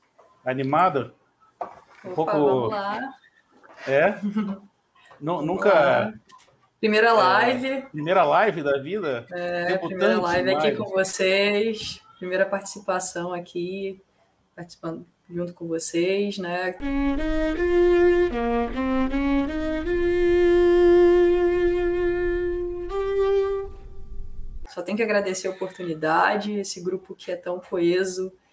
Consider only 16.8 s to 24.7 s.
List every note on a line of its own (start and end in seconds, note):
16.80 17.17 C#4
17.17 17.55 D#4
17.57 18.31 F4
18.31 18.68 A#3
18.74 19.10 C4
19.10 19.47 C#4
19.47 19.85 D#4
19.85 22.89 F4
22.89 23.65 G4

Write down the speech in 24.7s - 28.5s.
Só tenho que agradecer a oportunidade, esse grupo que é tão coeso